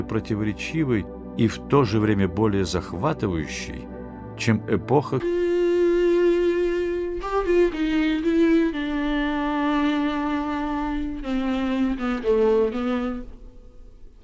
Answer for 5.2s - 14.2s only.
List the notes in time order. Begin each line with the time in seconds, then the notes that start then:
5.20 F4
7.21 G4
7.45 F4
7.72 D#4
8.23 E4
8.72 D4
11.22 C4
11.97 B3
12.23 A3
12.72 B3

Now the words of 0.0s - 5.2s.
противоречивой и в то же время более захватывающей, чем эпоха